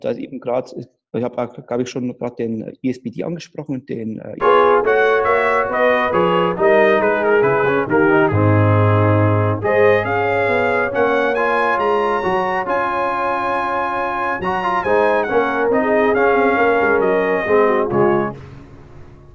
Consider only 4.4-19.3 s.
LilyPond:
<<
  \new Staff \with { instrumentName = "trumpet" } { \time 4/4 \tempo 4 = 138 cis''4 fis''4 e''4 dis''4 | cis''4 dis''4 b'8 ais'8 b'4 | ais'4 gis'2. | dis''4 f''2 fis''4 |
gis''4 ais''2 gis''4~ | gis''2. ais''4 | gis''4 fis''4 dis''4 f''4~ | f''4 dis''2 cis''4 | }
  \new Staff \with { instrumentName = "horn" } { \time 4/4 gis'4 cis''2 b'4~ | b'4 ais'4 gis'2 | g'4 dis'2. | c''4 cis''2.~ |
cis''1~ | cis''1 | c''4 ais'4~ ais'16 gis'4.~ gis'16 | ais'2 gis'8 fis'8 f'4 | }
  \new Staff \with { instrumentName = "trombone" } { \time 4/4 f'4 fis'2. | gis'4 dis'2 e'8 cis'8 | ais8 dis'8 c'2. | gis'2. cis'4 |
f'2 fis'4 f'4~ | f'2. fis'8 f'8 | dis'4 cis'4 dis'4 cis'4~ | cis'2 c'4 gis4 | }
  \new Staff \with { instrumentName = "tuba" } { \time 4/4 b4 a4 ais4 b4 | f4 g4 gis4 cis4 | dis4 gis,2. | gis4 cis'4 b4 ais4~ |
ais4 gis4 fis4 cis'4~ | cis'2. fis4 | gis4 ais4 c'4 cis'8 c'8 | ais8 gis8 fis4 gis4 cis4 | }
>>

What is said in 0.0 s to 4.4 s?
da ist eben gerade, ich habe, glaube ich, schon gerade den ESBD angesprochen, den äh,